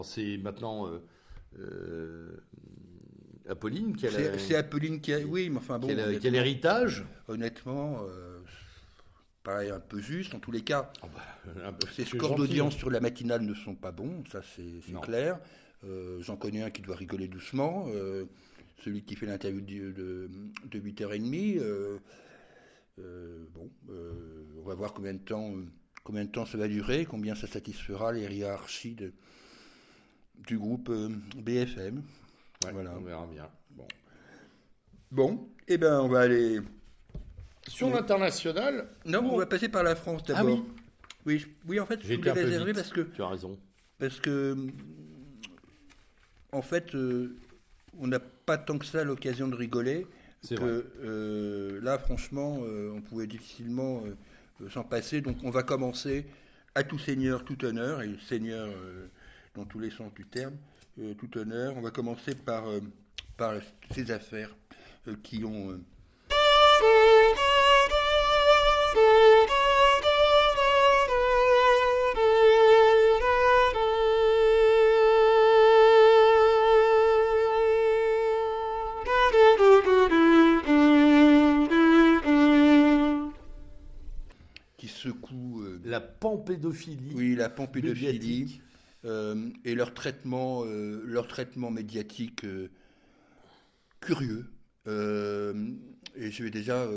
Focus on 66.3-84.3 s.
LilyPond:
\new Staff \with { instrumentName = "violin" } { \time 4/4 \tempo 4 = 113 d''4 a'4 cis''4 d''4~ | d''4 a'4 cis''4 d''4 | cis''4 b'2 a'4~ | a'4 b'4 a'2~ |
a'1~ | a'1 | b'8 a'8 g'8 fis'8 e'4 d'4~ | d'4 e'4 d'2 | }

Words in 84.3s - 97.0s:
qui secouent. euh, La pampédophilie. oui, la pampédophilie euh, et leur traitement, euh, leur traitement médiatique curieux. Et je vais déjà